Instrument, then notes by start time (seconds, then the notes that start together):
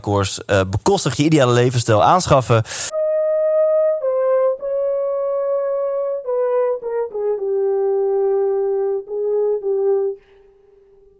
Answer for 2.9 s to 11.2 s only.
horn
2.90 D#5
4.01 C5
4.59 C#5
6.24 B4
6.82 A#4
7.11 G#4
7.37 G4
9.07 G#4
9.61 G4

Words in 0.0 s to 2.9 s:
course eh bekostig je ideale levensstijl aanschaffen.